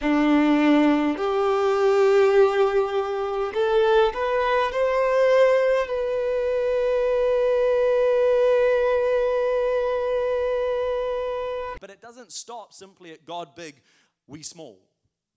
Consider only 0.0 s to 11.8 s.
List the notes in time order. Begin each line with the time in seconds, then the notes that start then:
0.01 D4
1.17 G4
3.53 A4
4.13 B4
4.72 C5
5.87 B4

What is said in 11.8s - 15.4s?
But it doesn't stop simply at God big, we small.